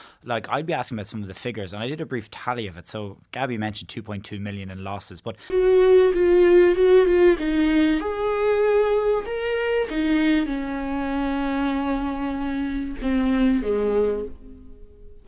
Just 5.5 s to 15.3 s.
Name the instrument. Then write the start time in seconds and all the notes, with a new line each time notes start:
viola
5.50 F#4
6.13 F4
6.75 F#4
7.05 F4
7.38 D#4
8.00 G#4
9.25 A#4
9.89 D#4
10.45 C#4
13.02 C4
13.62 G#3